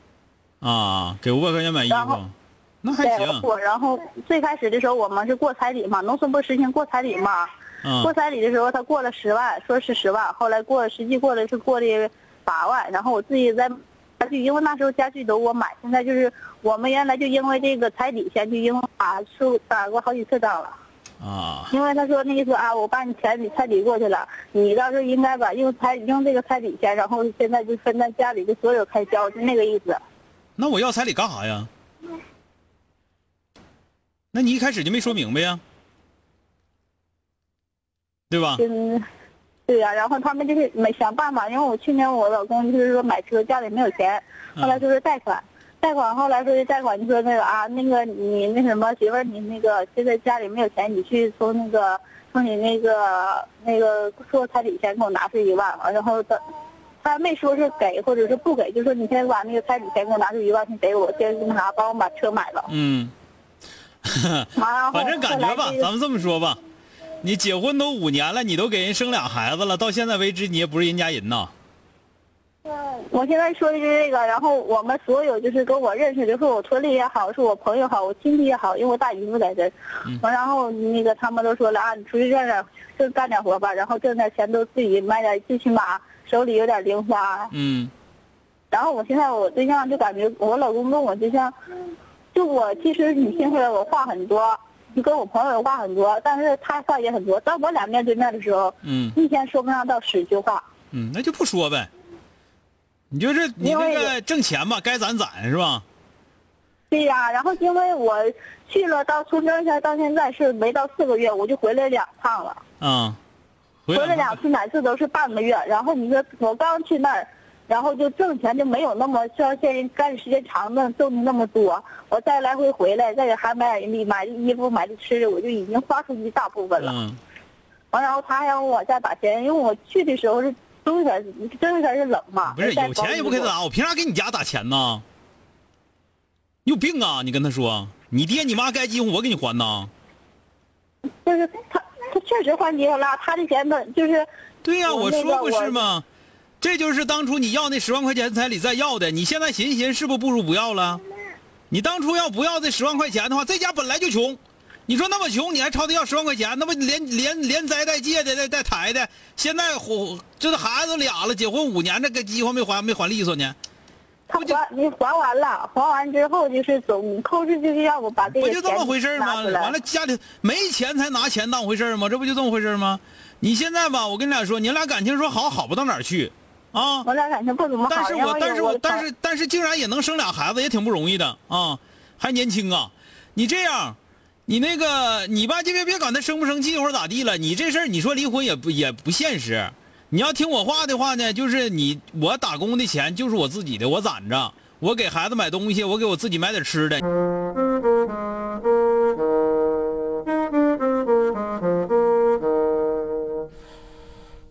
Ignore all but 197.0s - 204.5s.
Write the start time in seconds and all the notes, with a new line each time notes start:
197.00 F3
197.54 C4
197.82 A#3
198.06 G#3
198.62 A#3
199.15 D#3
200.25 D#4
200.51 D4
200.78 C4
201.05 A#3
201.33 G#3
201.60 F3
201.88 A#3
202.39 D#3